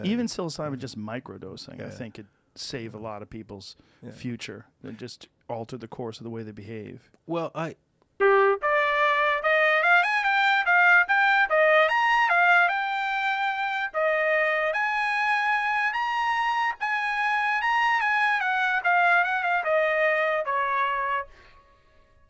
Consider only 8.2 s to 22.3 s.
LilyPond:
\new Staff \with { instrumentName = "trumpet" } { \time 4/4 \tempo 4 = 147 g'4 d''2 dis''4 | f''8 gis''8 g''4 f''4 g''4 | dis''4 ais''4 f''4 g''4~ | g''2 dis''2 |
gis''2. ais''4~ | ais''4 gis''2 ais''4 | gis''4 fis''4 f''4 fis''8 f''8 | dis''2 cis''2 | }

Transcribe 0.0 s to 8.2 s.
Even psilocybin just microdosing, I think could save a lot of people's Yeah. future and just alter the course of the way they behave. Well, I